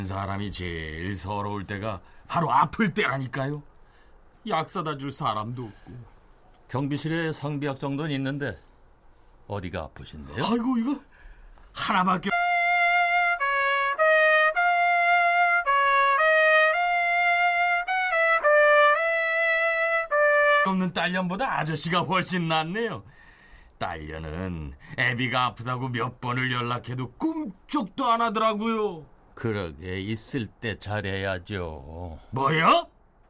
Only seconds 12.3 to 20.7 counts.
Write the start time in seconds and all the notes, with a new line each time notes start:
12.30 F5
13.39 C#5
13.98 D#5
14.55 F5
15.65 C#5
16.18 D#5
16.73 F5
17.87 F#5
18.11 E5
18.43 D5
18.95 E5
20.10 D5